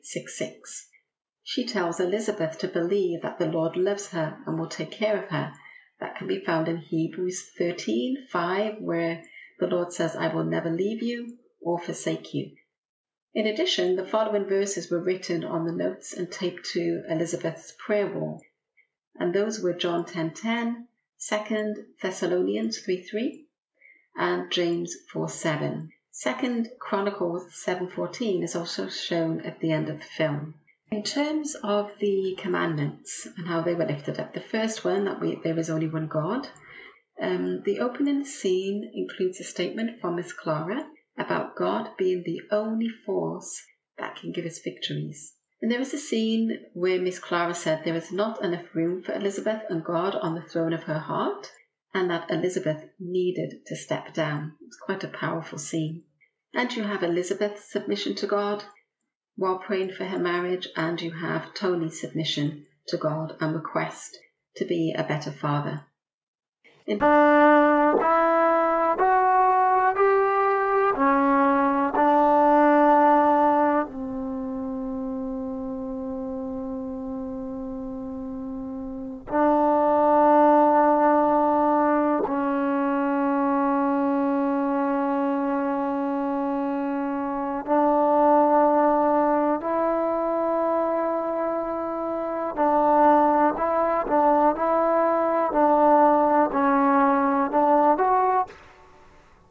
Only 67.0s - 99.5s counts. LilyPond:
\new Staff \with { instrumentName = "trombone" } { \time 4/4 \tempo 4 = 61 d'4 e'4 fis'4 g'4 | cis'4 d'2 c'4~ | c'1~ | c'8 d'2. cis'8~ |
cis'1~ | cis'4 d'2 e'4~ | e'2 d'4 e'8 d'8 | e'4 d'4 cis'4 d'8 fis'8 | }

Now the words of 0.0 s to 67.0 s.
6 6. She tells Elizabeth to believe that the Lord loves her and will take care of her. That can be found in Hebrews 13 5, where the Lord says, I will never leave you or forsake you. In addition, the following verses were written on the notes and taped to Elizabeth's prayer wall. And those were John 10 10, Second Thessalonians 3 3 and James 4 7. Second Chronicles 7:14 is also shown at the end of the film. In terms of the commandments and how they were lifted up, the first one that we, there is only one God. Um, the opening scene includes a statement from Miss Clara about God being the only force that can give us victories. And there was a scene where Miss Clara said there is not enough room for Elizabeth and God on the throne of her heart, and that Elizabeth needed to step down. It's quite a powerful scene. And you have Elizabeth's submission to God while praying for her marriage, and you have Tony's submission to God and request to be a better father. In